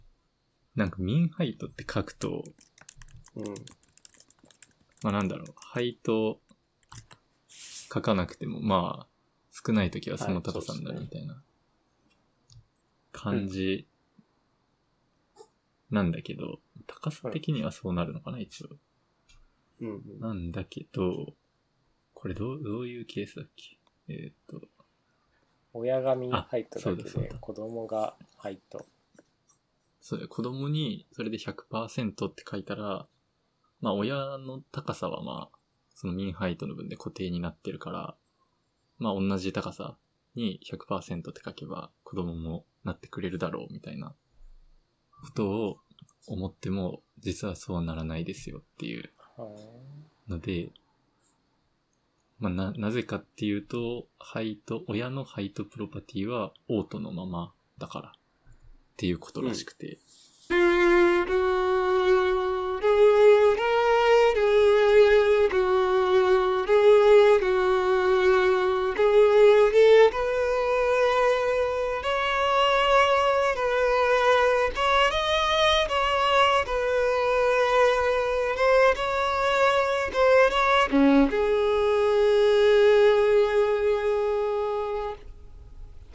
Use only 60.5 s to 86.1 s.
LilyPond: \new Staff \with { instrumentName = "violin" } { \time 4/4 \tempo 4 = 78 f'4 fis'2 gis'4 | ais'4 gis'4. fis'4. | gis'4 fis'2 gis'4 | a'8 b'2~ b'8 cis''4~ |
cis''4 b'4. cis''8 dis''4 | cis''4 b'2~ b'8 c''8 | cis''4. c''8 cis''8 cis'8 gis'4~ | gis'1 | }